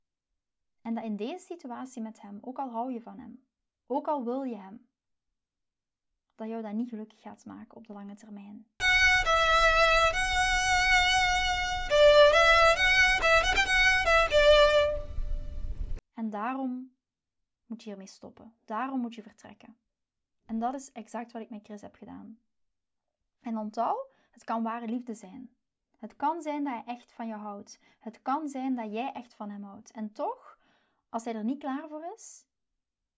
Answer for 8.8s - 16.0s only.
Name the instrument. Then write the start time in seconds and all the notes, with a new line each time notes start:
violin
8.80 F#5
9.25 E5
10.13 F#5
11.90 D5
12.32 E5
12.75 F#5
13.22 E5
13.43 F#5
13.56 G5
13.65 F#5
14.05 E5
14.31 D5